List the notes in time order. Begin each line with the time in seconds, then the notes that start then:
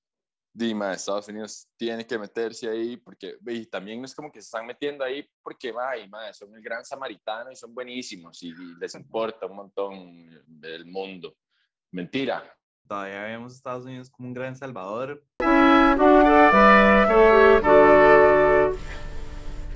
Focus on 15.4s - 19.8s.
15.40 C#4 E4 E5 G#5
15.95 D4 F#4 F#5
16.24 A4 D5
16.51 G3 B4 E5
17.07 A3 A4 C#5
17.32 G4
17.60 D3 F#4 A4 D5